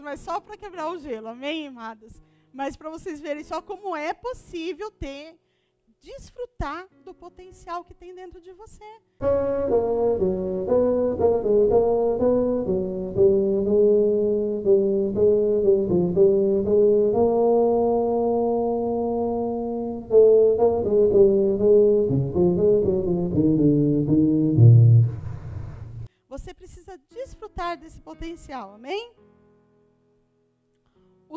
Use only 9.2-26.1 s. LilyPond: \new Staff \with { instrumentName = "tuba" } { \time 4/4 \tempo 4 = 121 cis'4 ais4 fis4 b4 | ais8 gis8 ais4 b4 fis4 | g4 gis2 g4 | gis4 g8 f8 g4 gis4 |
ais1~ | ais2 a4 ais8 gis8 | g4 gis4 cis8 f8 gis8 fis8 | f8 dis8 d4 dis4 ais,4 | }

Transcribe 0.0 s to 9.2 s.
mas só para quebrar o gelo, amém, amados? Mas para vocês verem só como é possível ter, desfrutar do potencial que tem dentro de você.